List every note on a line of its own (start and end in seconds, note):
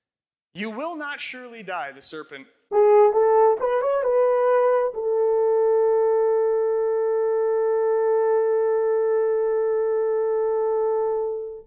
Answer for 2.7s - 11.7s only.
2.71 3.12 G#4
3.12 3.57 A4
3.60 3.81 B4
3.81 4.03 C#5
4.03 4.93 B4
4.94 11.66 A4